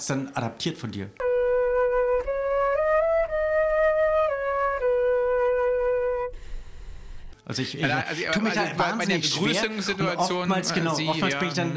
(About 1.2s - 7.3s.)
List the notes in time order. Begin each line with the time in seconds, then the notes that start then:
1.20 B4
2.24 C#5
2.75 D#5
3.01 E5
3.27 D#5
4.28 C#5
4.79 B4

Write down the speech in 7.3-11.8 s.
Also ich, ich also, tu mich also da wahnsinnig bei der Begrüßungssituation. Oftmals, genau, Sie, oftmals ja. bin ich dann